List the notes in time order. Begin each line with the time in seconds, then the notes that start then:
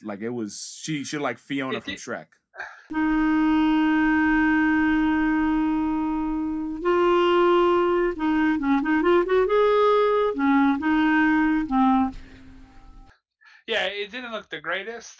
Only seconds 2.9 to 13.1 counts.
2.90 D#4
6.82 F4
8.16 D#4
8.59 C#4
8.81 D#4
9.02 F4
9.25 F#4
9.46 G#4
10.34 C#4
10.78 D#4
11.66 C4